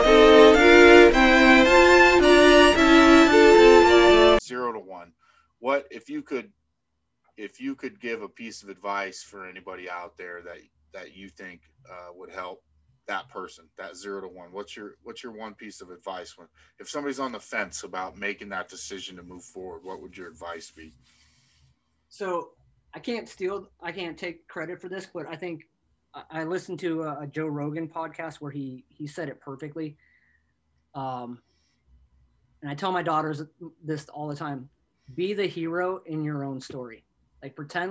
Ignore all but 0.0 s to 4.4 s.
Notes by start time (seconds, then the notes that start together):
0.00 C4 D#4 A4 D#5
0.54 D4 A#4 F5
0.60 F4
1.11 C4 E4 C5 G5
1.64 F4 A5
2.18 D4 D5 A#5
2.75 C#4 E4 E5 A5
3.26 D4 F4 A4
3.57 C4
3.82 A#3
3.89 D5
4.10 A3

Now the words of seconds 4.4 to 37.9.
Zero to one. What if you could if you could give a piece of advice for anybody out there that that you think uh, would help that person that zero to one what's your what's your one piece of advice when if somebody's on the fence about making that decision to move forward what would your advice be so I can't steal, I can't take credit for this, but I think I, listened to a Joe Rogan podcast where he he said it perfectly. Um, and I tell my daughters this all the time: be the hero in your own story. Like pretend